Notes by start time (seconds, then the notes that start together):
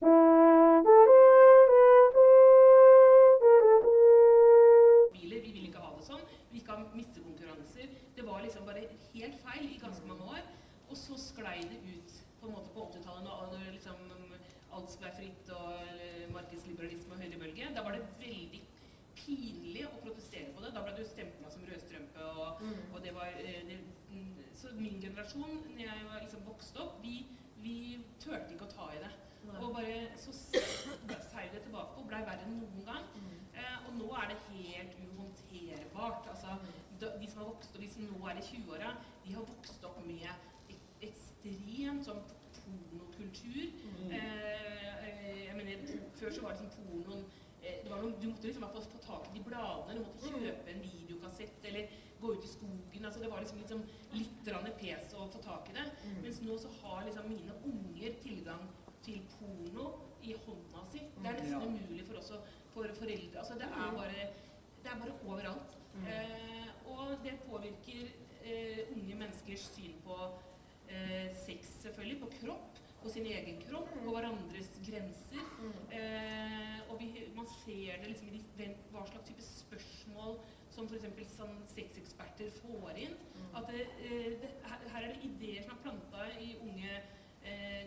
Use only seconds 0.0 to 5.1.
0.02 E4
0.85 A4
1.06 C5
1.67 B4
2.14 C5
3.41 A#4
3.60 A4
3.83 A#4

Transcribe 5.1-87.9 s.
biler. Vi vil ikke ha det sånn. Vi vil ikke ha missekonkurranser. Det var liksom bare helt feil i ganske mange år. Og så sklei det ut på en måte på 80-tallet, når liksom alt ble fritt og markedsliberalisme og høyrebølge. Da var det veldig pinlig å protestere på det. Da ble du stempla som rødstrømpe. Og, og det var eh, det, mm, Så min generasjon, når jeg var liksom vokste opp, vi, vi turte ikke å ta i det. Og bare så seiv det tilbake og blei verre enn noen gang. Eh, og nå er det helt uhåndterbart. Altså, de, de som har vokst opp, de som nå er i 20-åra, de har vokst opp med ek- ekstremt sånn pornokultur. Mm. eh, jeg mener, før så var det sånn pornoen eh, det noen, Du måtte liksom ta tak i de bladene, du måtte kjøpe en videokassett eller gå ut i skogen. altså Det var liksom, liksom litt pes å få tak i det. Mens nå så har liksom mine unger tilgang til porno i hånda si. Det er nesten Ja. umulig for oss for foreldre. altså Det er bare, det er bare overalt. Eh, og det påvirker eh, unge menneskers syn på eh, sex, selvfølgelig, på kropp, på sin egen kropp, på hverandres grenser. Eh, og vi, man ser det liksom i den, hva slags type spørsmål som f.eks. Sånn sexeksperter får inn. At det, eh, det, her, her er det ideer som er planta i unge eh,